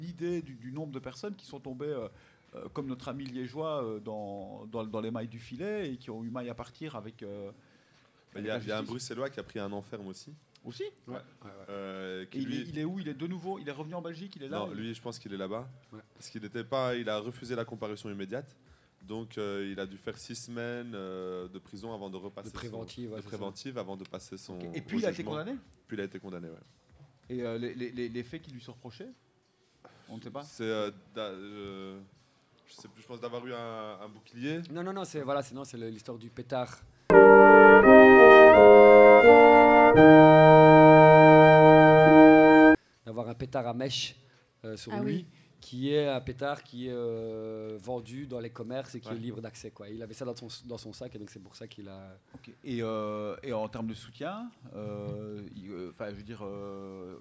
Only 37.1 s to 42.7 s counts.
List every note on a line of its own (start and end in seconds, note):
37.10 37.81 G3
37.10 37.82 D4
37.10 37.82 A#4
37.10 37.47 A#4
37.47 37.82 A4
37.82 38.17 C4
37.82 39.23 D#4
37.82 38.53 G4
37.82 38.52 D#5
38.17 38.53 A#3
38.52 39.20 G#3
38.52 39.23 C5
38.52 39.94 F5
39.20 39.91 A#3
39.20 39.94 D4
39.20 42.75 A#4
39.94 42.05 D#3
39.94 42.75 D#4
39.94 42.75 G5
42.05 42.75 D#4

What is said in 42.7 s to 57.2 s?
d'avoir un pétard à mèche euh, sur Ah lui. oui. Qui est un pétard qui est euh, vendu dans les commerces et qui Ouais. est libre d'accès. Quoi. Il avait ça dans son, dans son sac et donc c'est pour ça qu'il a. Et, euh, et en termes de soutien, euh, il- euh, enfin, je veux dire, euh,